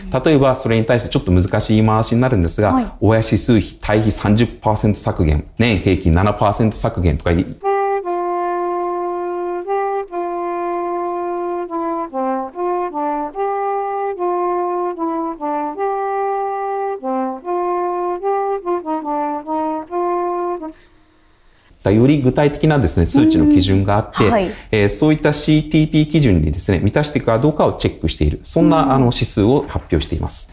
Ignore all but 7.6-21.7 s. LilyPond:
\new Staff \with { instrumentName = "saxophone" } { \time 4/4 \tempo 4 = 147 g'4 f'2.~ | f'4 g'4 f'2~ | f'2 e'4 c'4 | f'4 d'4 g'2 |
f'2 e'4 d'4 | g'2. c'4 | f'2 g'4 f'8 dis'8 | d'4 dis'4 f'4.~ f'16 dis'16 | }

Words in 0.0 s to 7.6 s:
例えばそれに対してちょっと難しい言い回しになるんですが、はい、親指数比対比30%削減、年平均7%削減とかい